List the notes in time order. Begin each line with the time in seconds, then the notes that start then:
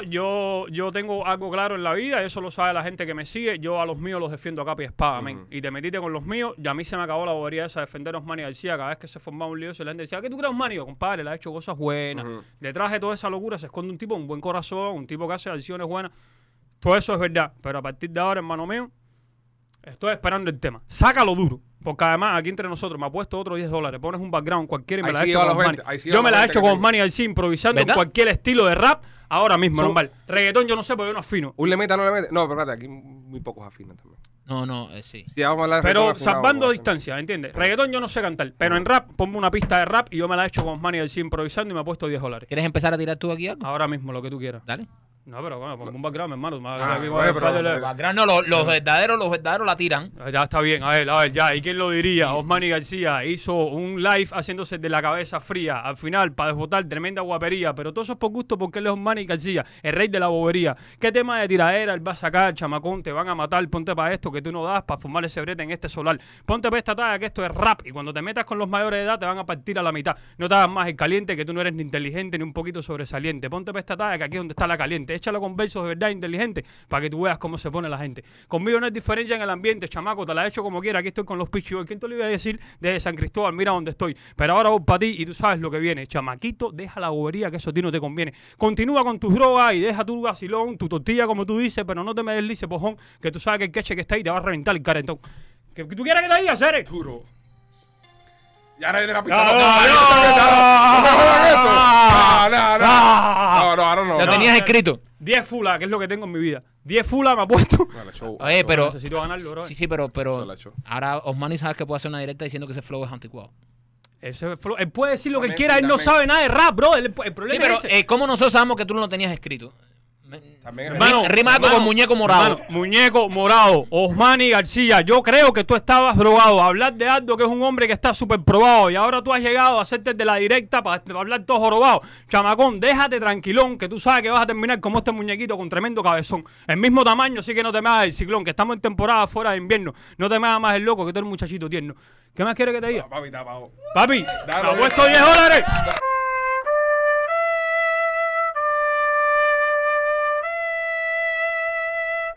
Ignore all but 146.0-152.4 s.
146.00 C5
146.65 D5
147.27 E5
148.54 D5
150.42 E5